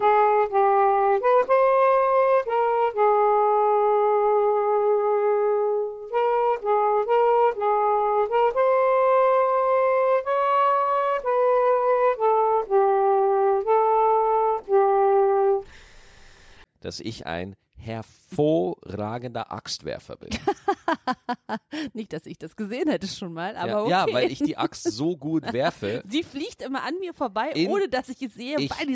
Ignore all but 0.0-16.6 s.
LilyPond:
\new Staff \with { instrumentName = "saxophone" } { \time 4/4 \tempo 4 = 123 gis'4 g'4. b'8 c''4~ | c''4 ais'4 gis'2~ | gis'1~ | gis'8 ais'4 gis'4 ais'4 gis'8~ |
gis'4 ais'8 c''2~ c''8~ | c''4 cis''2 b'4~ | b'4 a'4 g'2 | a'2 g'2 | }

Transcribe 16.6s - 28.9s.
dass ich ein hervorragender Axtwerfer bin. Nicht, dass ich das gesehen hätte schon mal, aber ja, okay. ja, weil ich die Axt so gut werfe. Sie fliegt immer an mir vorbei, In- ohne dass ich es sehe, Ich- weil die